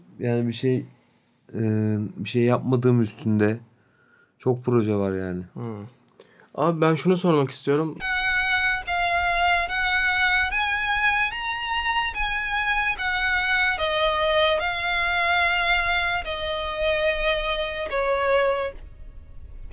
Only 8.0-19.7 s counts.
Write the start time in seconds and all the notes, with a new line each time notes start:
8.00 F#5
8.86 F5
9.68 F#5
10.50 G#5
11.31 A#5
12.14 G#5
12.98 F#5
13.78 D#5
14.59 F5
16.24 D#5
17.90 C#5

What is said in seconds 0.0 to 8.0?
yani bir şey e, bir şey yapmadığım üstünde çok proje var yani. Hmm. Abi ben şunu sormak istiyorum.